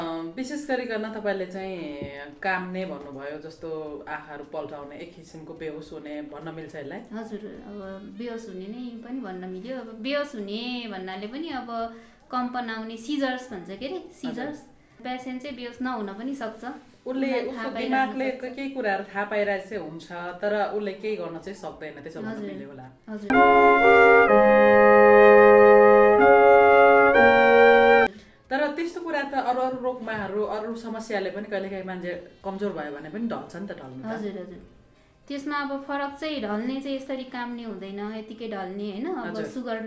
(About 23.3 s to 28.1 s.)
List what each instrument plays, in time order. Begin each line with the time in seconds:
23.30 tuba C#4, trombone F4, horn G#4, trumpet F5
23.80 trombone G4, horn A#4
24.26 tuba G#3, trombone G#4, horn C5, trumpet D#5
26.18 tuba C#4, horn C#5, trumpet F5
27.13 tuba A#3, trombone A#4, trumpet G5